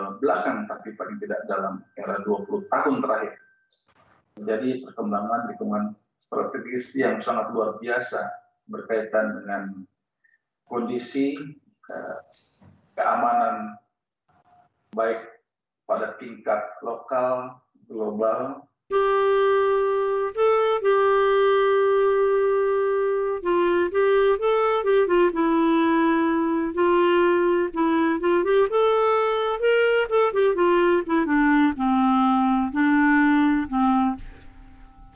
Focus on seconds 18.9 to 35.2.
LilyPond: \new Staff \with { instrumentName = "clarinet" } { \time 4/4 \tempo 4 = 126 g'2. a'4 | g'1~ | g'4. f'4 g'4 a'8~ | a'8 g'8 f'8 e'2~ e'8~ |
e'8 f'2 e'4 f'8 | g'8 a'2 ais'4 a'8 | g'8 f'4 e'8 d'4 c'4~ | c'4 d'2 c'4 | }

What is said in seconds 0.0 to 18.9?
belakang, tapi paling tidak dalam era 20 tahun terakhir. Jadi perkembangan lingkungan strategis yang sangat luar biasa berkaitan dengan kondisi eh, keamanan baik pada tingkat lokal, global,